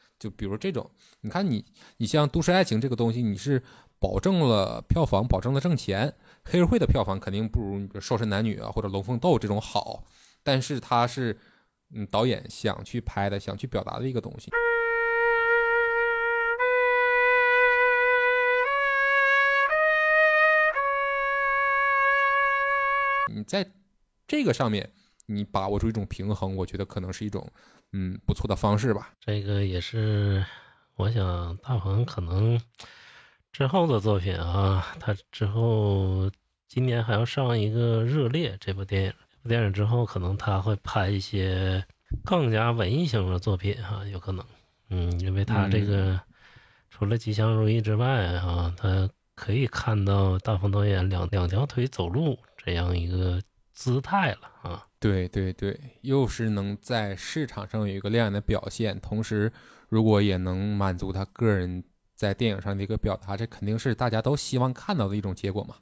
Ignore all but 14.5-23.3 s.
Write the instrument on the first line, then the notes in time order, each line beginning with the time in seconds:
trumpet
14.52 A#4
16.58 B4
18.64 C#5
19.69 D#5
20.74 C#5